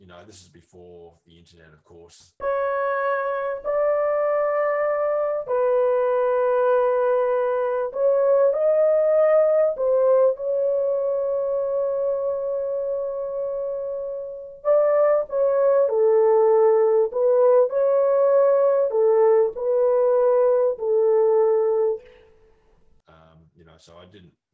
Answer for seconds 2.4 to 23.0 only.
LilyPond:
\new Staff \with { instrumentName = "horn" } { \time 4/4 \tempo 4 = 98 cis''2 d''2~ | d''4 b'2.~ | b'4 cis''4 dis''2 | c''4 cis''2.~ |
cis''1 | d''4 cis''4 a'2 | b'4 cis''2 a'4 | b'2 a'2 | }